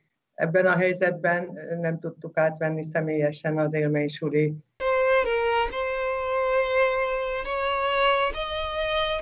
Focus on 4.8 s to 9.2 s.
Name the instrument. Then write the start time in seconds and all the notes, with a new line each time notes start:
violin
4.80 C5
5.24 A#4
5.71 C5
7.44 C#5
8.33 D#5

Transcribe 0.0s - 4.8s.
Ebben a helyzetben nem tudtuk átvenni személyesen az élménysuli